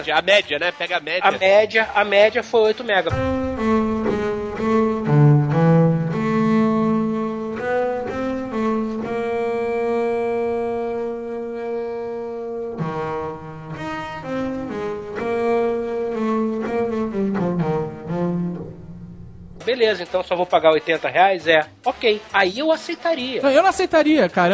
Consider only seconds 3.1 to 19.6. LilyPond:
\new Staff \with { instrumentName = "double bass" } { \time 4/4 \tempo 4 = 124 c'4 a4 gis4 a4 | d4 e4~ e16 a4.~ a16~ | a4~ a16 b4 c'4 a8.~ | a16 ais2.~ ais8.~ |
ais1 | dis2 dis'4 c'4 | gis4 ais2 a4 | ais8 a8 g8 f8 dis4 f4 | }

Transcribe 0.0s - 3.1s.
média, a média, né? Pega a média. A média, a média foi 8 mega.